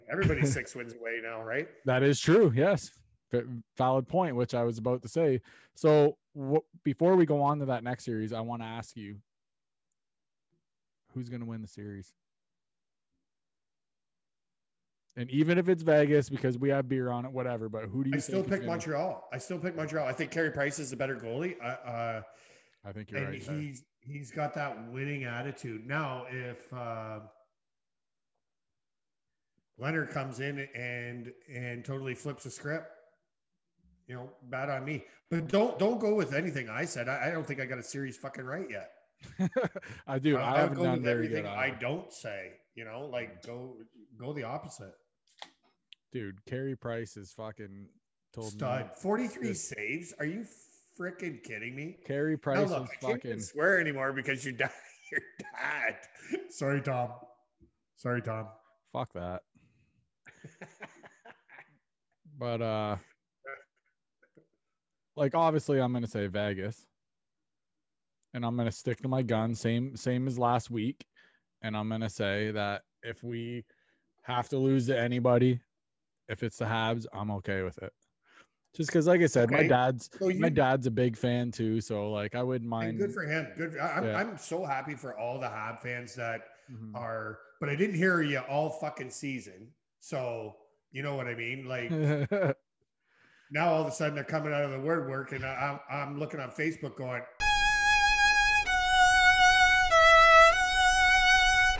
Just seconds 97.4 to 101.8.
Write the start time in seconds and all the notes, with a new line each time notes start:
97.40 G#5
98.65 F#5
99.90 E5
100.52 F#5